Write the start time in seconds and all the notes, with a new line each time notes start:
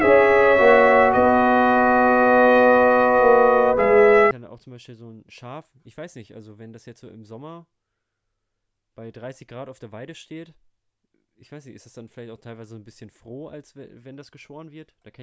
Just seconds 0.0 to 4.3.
0.00 C#4 G#4 C#5 E5
0.57 A#3 F#4
1.12 B3 B4 D#5
3.20 A#3
3.76 G#3 G#4 E5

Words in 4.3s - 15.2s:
dann auch zum Beispiel so ein Schaf. Ich weiß nicht, also wenn das jetzt so im Sommer bei 30 Grad auf der Weide steht, ich weiß nicht, ist das dann vielleicht auch teilweise ein bisschen froh, als wenn das geschoren wird? Da kenne